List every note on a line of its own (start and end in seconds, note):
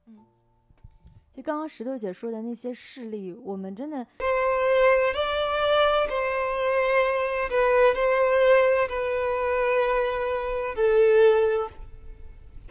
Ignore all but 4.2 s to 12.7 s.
4.20 5.13 C5
5.13 6.07 D5
6.09 7.49 C5
7.50 7.94 B4
7.94 8.88 C5
8.88 10.75 B4
10.75 11.68 A4